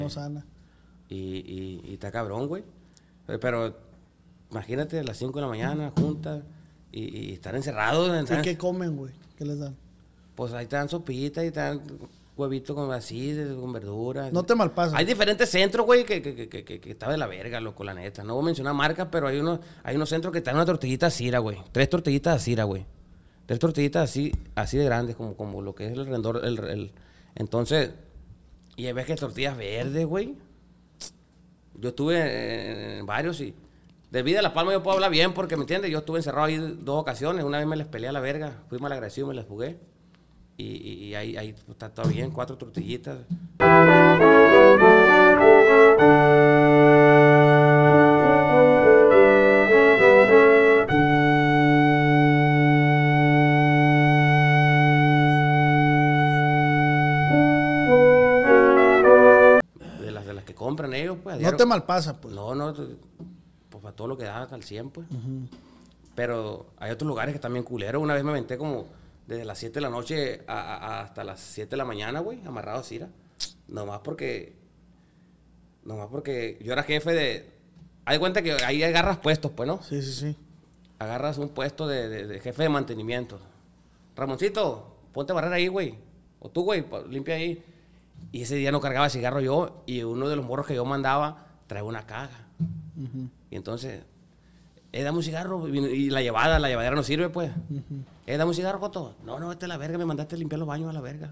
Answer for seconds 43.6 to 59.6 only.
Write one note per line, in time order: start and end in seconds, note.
43.60 44.18 E3
43.60 43.87 E4
43.60 43.90 G4
43.60 44.19 B4
43.87 44.17 D4
43.87 44.18 F#4
44.18 44.47 A3
44.18 44.51 C#4
44.18 44.77 E4
44.18 44.77 C#5
44.49 44.79 G3
44.49 44.79 B3
44.77 45.40 F#3
44.77 45.07 A3
44.77 45.38 F#4
44.77 45.36 D5
45.07 45.66 D4
45.38 45.98 A3
45.38 45.68 G4
45.38 45.97 E5
45.66 45.96 C#4
45.66 48.50 A4
45.97 47.89 D3
45.97 49.70 D4
45.97 49.09 F#5
47.89 48.19 D4
48.23 48.49 C#4
48.49 48.79 B3
48.49 49.69 B4
48.83 49.11 A3
49.09 49.67 G3
49.09 50.87 E5
49.67 49.97 A3
49.67 49.98 C#4
49.67 57.86 A4
49.98 50.26 G3
49.98 50.28 B3
50.26 50.85 A3
50.26 50.87 C#4
50.87 57.28 D3
50.87 58.43 D4
50.87 58.75 F#5
57.30 57.86 D4
57.86 58.44 B3
57.86 58.46 B4
58.43 59.04 A#3
58.43 59.02 C#4
58.43 59.60 F#4
58.75 59.03 E5
59.03 59.60 B3
59.03 59.60 D5